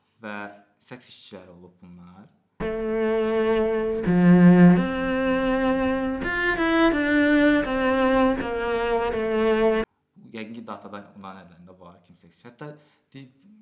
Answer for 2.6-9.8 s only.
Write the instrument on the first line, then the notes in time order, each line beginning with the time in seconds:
cello
2.60 A3
4.06 F3
4.77 C4
6.24 F4
6.57 E4
6.92 D4
7.64 C4
8.41 A#3
9.12 A3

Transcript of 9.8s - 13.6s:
Yəqin ki, datada onların əllərində var kimsə. seks. Hətta deyib,